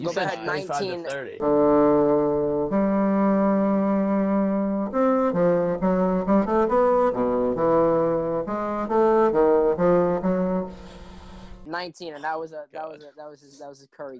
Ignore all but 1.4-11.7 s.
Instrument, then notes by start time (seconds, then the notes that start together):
bassoon
1.40 D3
2.70 G3
4.92 C4
5.33 F3
5.81 F#3
6.26 G3
6.45 A3
6.68 B3
7.13 B2
7.55 E3
8.46 G#3
8.88 A3
9.32 D#3
9.77 F3
10.22 F#3